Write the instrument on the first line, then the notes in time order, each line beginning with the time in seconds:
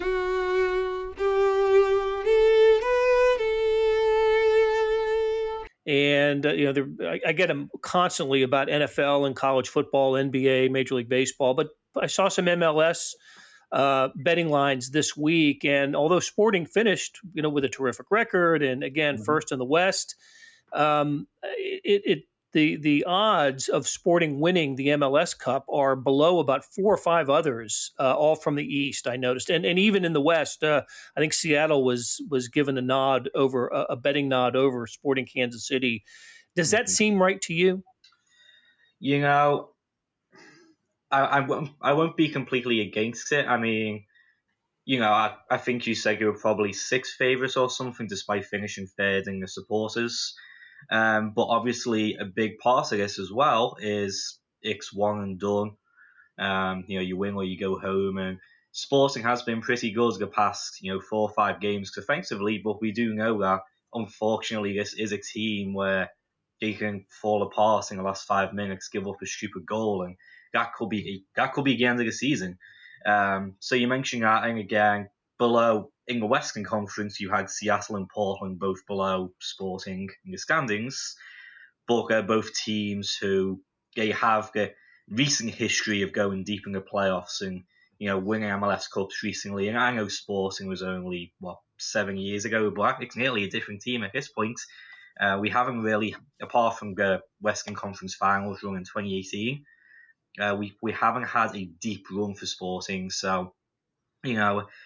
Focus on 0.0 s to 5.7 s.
violin
0.00 F#4
1.18 G4
2.25 A4
2.81 B4
3.38 A4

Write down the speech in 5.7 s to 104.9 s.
And you know, I, I get them constantly about NFL and college football, NBA, Major League Baseball. But I saw some MLS uh, betting lines this week. And although Sporting finished, you know, with a terrific record, and again mm-hmm. first in the West, um, it, it, the the odds of Sporting winning the MLS Cup are below about four or five others, uh, all from the East. I noticed, and and even in the West, uh, I think Seattle was was given a nod over a, a betting nod over Sporting Kansas City. Does that mm-hmm. seem right to you? You know, I, I, won't, I won't be completely against it. I mean, you know, I, I think you said you were probably six favourites or something, despite finishing third in the supporters. Um, but obviously, a big part of this as well is it's one and done. Um, you know, you win or you go home, and Sporting has been pretty good the past, you know, four or five games defensively. But we do know that unfortunately, this is a team where they can fall apart in the last five minutes, give up a stupid goal, and that could be that could be the end of the season. Um, so you mentioned that, and again, below in the Western Conference, you had Seattle and Portland both below Sporting in the standings, but they're both teams who they have the recent history of going deep in the playoffs and you know winning MLS Cups recently. And I know Sporting was only what seven years ago, but it's nearly a different team at this point. Uh, we haven't really, apart from the Western Conference Finals run in 2018, Uh, we we haven't had a deep run for Sporting, so you know,